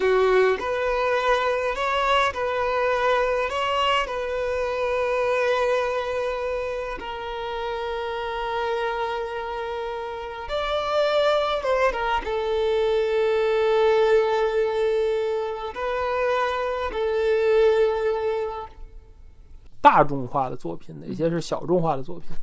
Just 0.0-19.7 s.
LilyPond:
\new Staff \with { instrumentName = "violin" } { \time 4/4 \tempo 4 = 103 fis'4 b'2 cis''4 | b'2 cis''4 b'4~ | b'1 | ais'1~ |
ais'2 d''2 | c''8 ais'8 a'2.~ | a'2. b'4~ | b'4 a'2. | }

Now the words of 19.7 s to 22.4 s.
大众化的作品，哪些是小众化的作品。